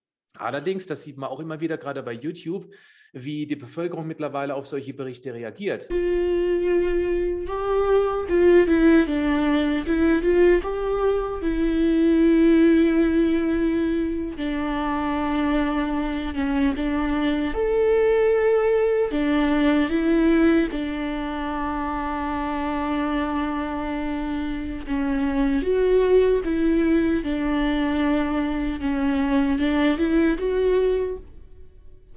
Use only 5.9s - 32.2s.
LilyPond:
\new Staff \with { instrumentName = "viola" } { \time 4/4 \tempo 4 = 76 f'2 g'4 f'8 e'8 | d'4 e'8 f'8 g'4 e'4~ | e'2~ e'8. d'4~ d'16~ | d'4~ d'16 cis'8 d'4 a'4~ a'16~ |
a'8. d'4 e'4 d'4~ d'16~ | d'1 | cis'4 fis'4 e'4 d'4~ | d'4 cis'4 d'8 e'8 fis'4 | }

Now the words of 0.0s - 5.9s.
Allerdings, das sieht man auch immer wieder gerade bei YouTube, wie die Bevölkerung mittlerweile auf solche Berichte reagiert.